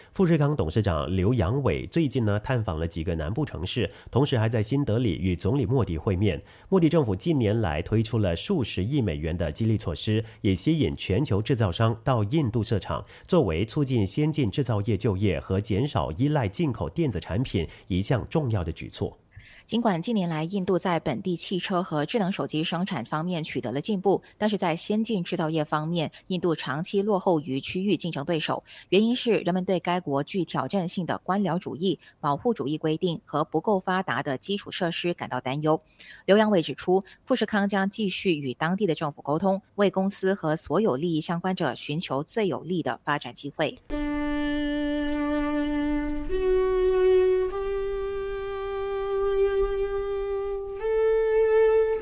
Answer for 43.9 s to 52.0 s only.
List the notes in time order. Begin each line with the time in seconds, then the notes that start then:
43.90 D4
46.29 F#4
47.51 G4
50.80 A4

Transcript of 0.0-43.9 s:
富士康董事长刘扬伟最近呢探访了几个南部城市，同时还在新德里与总理莫迪会面。莫迪政府近年来推出了数十亿美元的激励措施，也吸引全球制造商到印度设厂，作为促进先进制造业就业和减少依赖进口电子产品。一项重要的举措。尽管近年来印度在本地汽车和智能手机生产方面取得了进步，但是在先进制造业方面，印度长期落后于区域竞争对手。原因是人们对该国具挑战性的官僚主义、保护主义规定和不够发达的基础设施感到担忧。刘扬伟指出，富士康将继续与当地的政府沟通，为公司和所有利益相关者寻求最有利的发展机会。